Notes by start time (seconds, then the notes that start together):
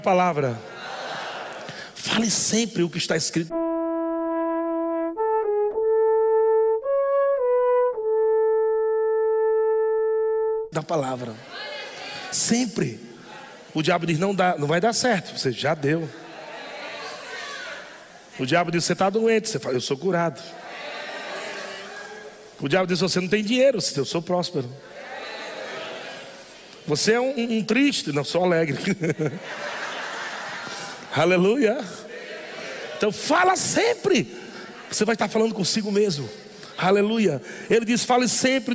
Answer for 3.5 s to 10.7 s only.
3.50 E4
5.15 A4
5.43 G#4
5.73 A4
6.82 C#5
7.37 B4
7.94 A4